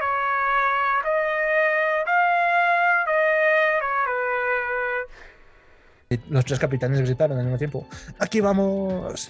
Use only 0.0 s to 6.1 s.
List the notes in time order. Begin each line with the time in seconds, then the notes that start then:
0.00 C#5
1.04 D#5
2.06 F5
3.06 D#5
3.80 C#5
4.06 B4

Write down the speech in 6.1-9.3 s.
los tres capitanes gritaron al mismo tiempo. Aquí vamos.